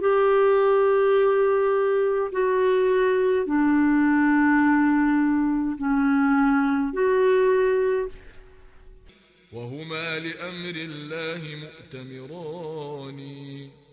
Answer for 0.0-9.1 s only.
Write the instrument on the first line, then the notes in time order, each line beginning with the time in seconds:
clarinet
0.00 G4
2.31 F#4
3.46 D4
5.77 C#4
6.93 F#4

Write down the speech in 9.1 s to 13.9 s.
وهما لأمر الله مؤتمران.